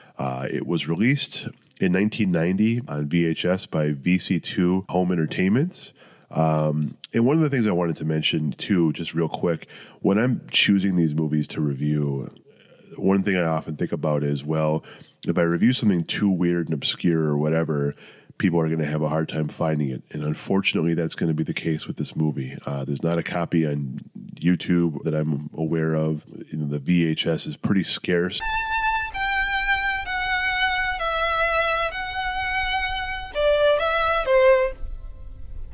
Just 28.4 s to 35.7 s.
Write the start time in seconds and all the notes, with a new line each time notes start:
28.40 A5
29.13 G5
30.05 F#5
30.98 E5
31.91 F#5
33.34 D5
33.78 E5
34.25 C5